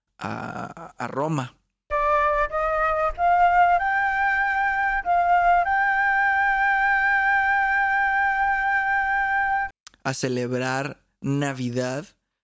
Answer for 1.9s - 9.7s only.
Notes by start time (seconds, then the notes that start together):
1.90 D5
2.49 D#5
3.17 F5
3.78 G5
5.04 F5
5.64 G5